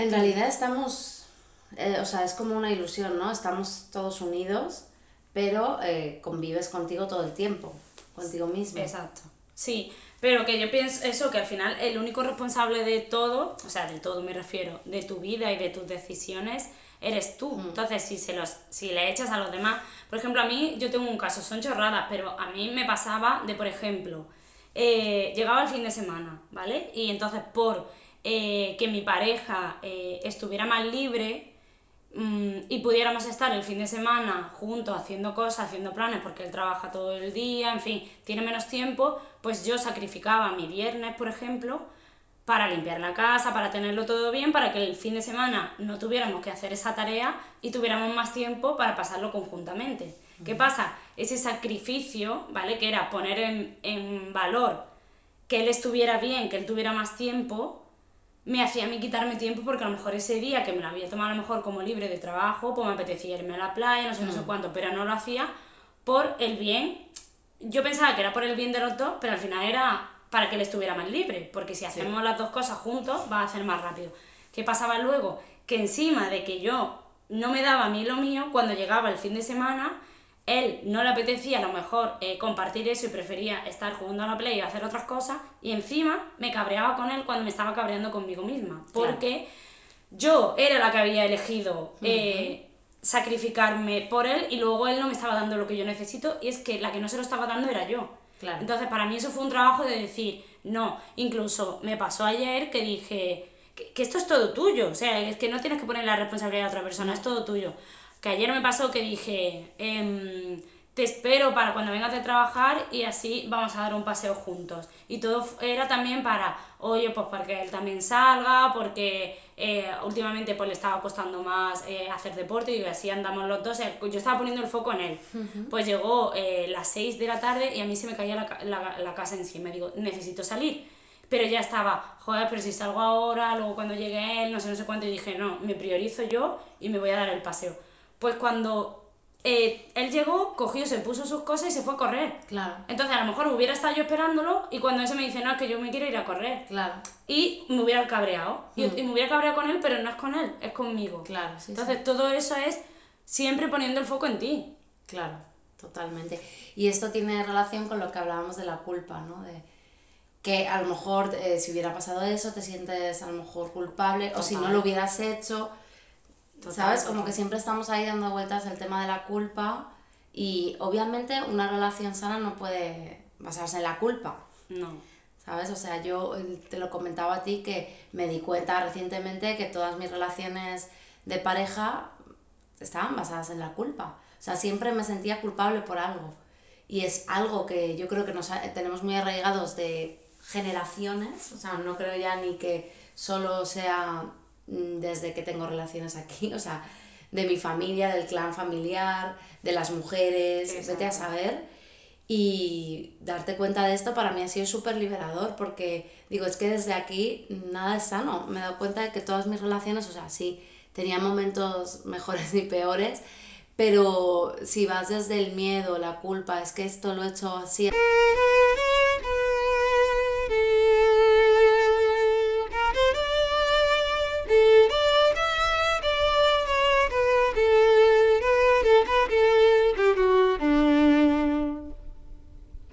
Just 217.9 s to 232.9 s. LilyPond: \new Staff \with { instrumentName = "violin" } { \time 4/4 \tempo 4 = 137 ais'4 b'4 cis''4 b'4~ | b'2 a'2~ | a'2. ais'8 c''8 | d''2. a'4 |
d''4 e''4. d''4. | cis''4 b'4 a'2 | b'4 a'8 b'8 a'4. g'8 | fis'4 d'2. | }